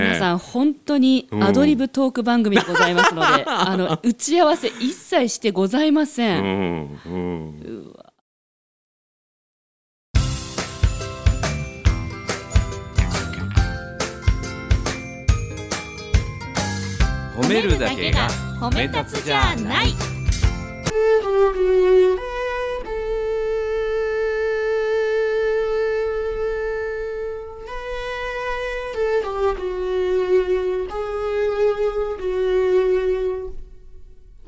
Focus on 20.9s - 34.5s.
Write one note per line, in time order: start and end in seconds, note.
20.90 21.22 A4
21.22 21.54 G4
21.54 22.17 F#4
22.17 22.81 B4
22.85 27.67 A4
27.67 28.94 B4
28.94 29.23 A4
29.23 29.56 G4
29.57 30.86 F#4
30.89 32.18 G#4
32.18 33.47 F#4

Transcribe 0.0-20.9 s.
皆さん本当にアドリブトーク番組でございますので、 あの打ち合わせ一切してございませ。うんんうん。褒めるだけが褒め立つじゃない。